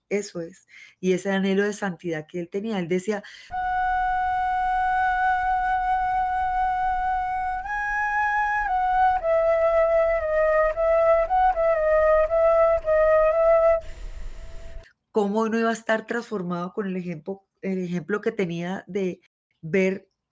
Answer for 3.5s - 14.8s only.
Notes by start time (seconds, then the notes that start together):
3.50 F#5
7.64 G#5
8.67 F#5
9.20 E5
10.20 D#5
10.74 E5
11.27 F#5
11.54 E5
11.75 D#5
12.28 E5
12.84 D#5
13.31 E5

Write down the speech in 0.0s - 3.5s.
Eso es. Y ese anhelo de santidad que él tenía. Él decía,